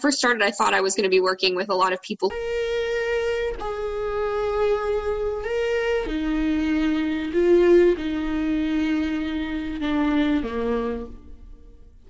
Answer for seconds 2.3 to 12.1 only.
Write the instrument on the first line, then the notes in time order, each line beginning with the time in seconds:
viola
2.30 A#4
3.59 G#4
5.44 A#4
6.06 D#4
7.33 F4
7.96 D#4
9.80 D4
10.42 A#3